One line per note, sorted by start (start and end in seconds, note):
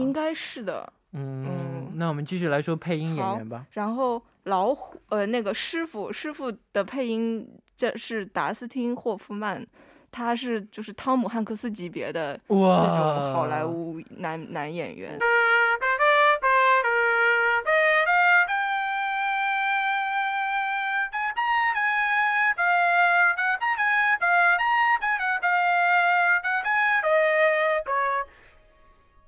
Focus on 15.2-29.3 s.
15.20 15.80 A#4
15.81 15.98 C5
15.98 16.39 D5
16.42 16.83 C5
16.83 17.64 A#4
17.65 18.06 D#5
18.06 18.46 F5
18.47 21.11 G5
21.11 21.32 G#5
21.36 21.74 A#5
21.74 22.56 G#5
22.56 23.37 F5
23.37 23.57 F#5
23.60 23.77 A#5
23.77 24.18 G#5
24.20 24.58 F5
24.58 24.99 A#5
25.01 25.19 G#5
25.19 25.39 F#5
25.42 26.43 F5
26.43 26.63 F#5
26.64 27.02 G#5
27.02 27.84 D#5
27.86 28.27 C#5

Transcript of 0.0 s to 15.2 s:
应该是的。嗯嗯，那我们继续来说配音演员吧。然后老虎，呃，那个师傅，师傅的配音这是达斯汀霍夫曼，他是就是汤姆汉克斯级别的那，种好莱坞男男演员。